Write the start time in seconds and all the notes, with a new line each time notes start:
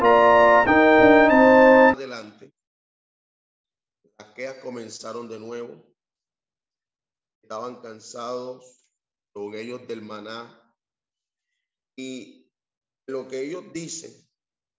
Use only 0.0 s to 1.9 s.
0.00 A#3 F4 D5 A#5
0.66 D#4 A#4 G5
0.99 D4
1.29 C4 C5 A5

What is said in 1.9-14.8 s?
adelante, las quejas comenzaron de nuevo. Estaban cansados con ellos del maná. Y lo que ellos dicen,